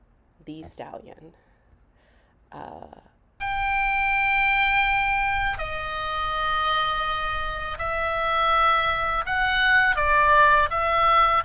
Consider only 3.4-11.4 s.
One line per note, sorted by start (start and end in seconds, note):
3.40 5.58 G5
5.58 7.77 D#5
7.78 9.24 E5
9.25 9.95 F#5
9.95 10.68 D5
10.70 11.43 E5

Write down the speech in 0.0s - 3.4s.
Thee Stallion, uh,